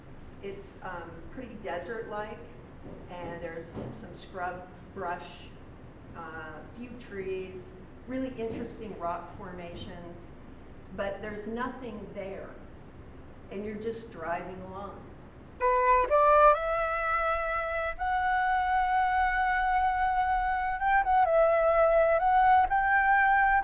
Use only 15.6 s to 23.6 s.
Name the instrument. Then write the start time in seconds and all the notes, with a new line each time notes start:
flute
15.60 B4
16.09 D5
16.53 E5
17.98 F#5
20.79 G5
21.03 F#5
21.25 E5
22.19 F#5
22.69 G5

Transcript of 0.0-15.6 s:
It's um, pretty desert-like, and there's some scrub brush, a uh, few trees, really interesting rock formations, but there's nothing there, and you're just driving along.